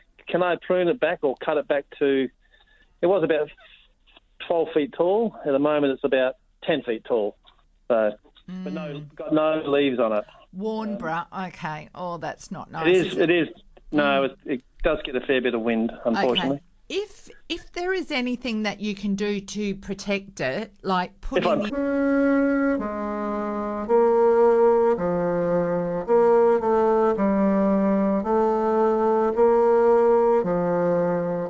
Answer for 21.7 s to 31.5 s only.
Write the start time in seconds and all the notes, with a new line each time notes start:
21.70 C#4
22.78 G#3
23.87 A#3
24.97 F3
26.06 A#3
26.60 A3
27.16 G3
28.23 A3
29.35 A#3
30.43 F3